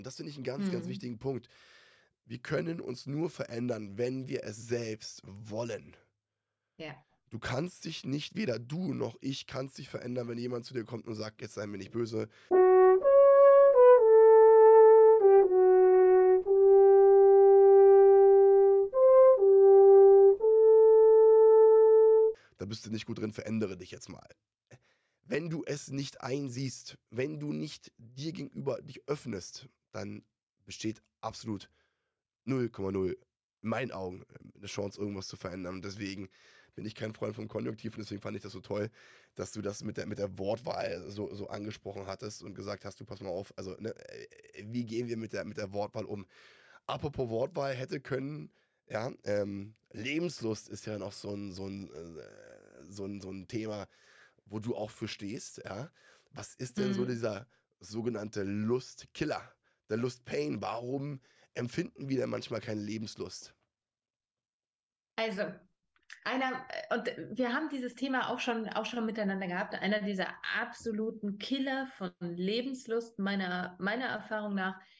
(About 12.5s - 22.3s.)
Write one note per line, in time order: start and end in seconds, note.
12.51 13.00 F#4
13.01 13.74 C#5
13.74 13.98 B4
13.98 15.20 A4
15.20 15.42 G4
15.42 16.41 F#4
16.45 18.91 G4
18.92 19.37 C5
19.37 20.36 G4
20.40 22.35 A4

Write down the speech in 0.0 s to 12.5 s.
Und das finde ich einen ganz, mhm. ganz wichtigen Punkt. Wir können uns nur verändern, wenn wir es selbst wollen. Ja. Du kannst dich nicht, weder du noch ich kannst dich verändern, wenn jemand zu dir kommt und sagt, jetzt sei mir nicht böse,